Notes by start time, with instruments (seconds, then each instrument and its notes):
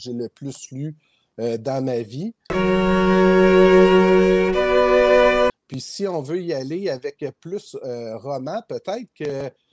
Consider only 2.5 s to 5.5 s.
2.50 cello F#3, viola F#4, violin A#4 C#5
4.53 cello B3, violin B4 D5